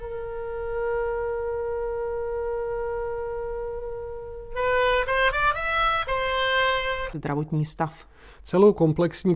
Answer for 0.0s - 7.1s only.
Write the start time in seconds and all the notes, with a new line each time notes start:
0.00 A#4
4.55 B4
5.06 C5
5.32 D5
5.54 E5
6.07 C5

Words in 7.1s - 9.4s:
zdravotní stav. Celou komplexní